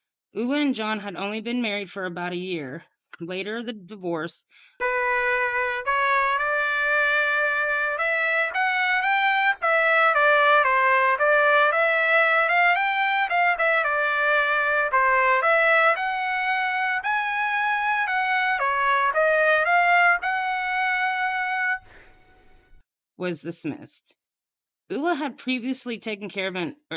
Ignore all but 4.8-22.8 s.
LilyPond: \new Staff \with { instrumentName = "trumpet" } { \time 4/4 \tempo 4 = 113 b'2 cis''4 d''4~ | d''2 e''4 fis''4 | g''4 e''4 d''4 c''4 | d''4 e''4. f''8 g''4 |
f''8 e''8 d''2 c''4 | e''4 fis''2 gis''4~ | gis''4 fis''4 cis''4 dis''4 | f''4 fis''2. | }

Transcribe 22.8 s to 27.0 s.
was dismissed. Ula had previously taken care of an